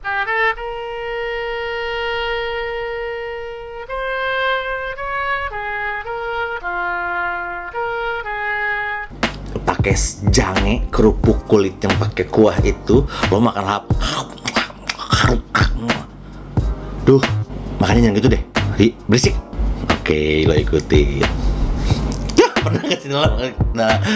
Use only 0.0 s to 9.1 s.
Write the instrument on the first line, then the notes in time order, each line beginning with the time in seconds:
oboe
0.04 G4
0.26 A4
0.56 A#4
3.88 C5
4.96 C#5
5.50 G#4
6.05 A#4
6.61 F4
7.73 A#4
8.24 G#4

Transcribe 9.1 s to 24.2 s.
pakai jange kerupuk kulit yang pakai kuah itu lo makan lahap. Duh makannya jangan gitu deh. Berisik Oke, lo ikuti. Ya, pernah nggak sih nah,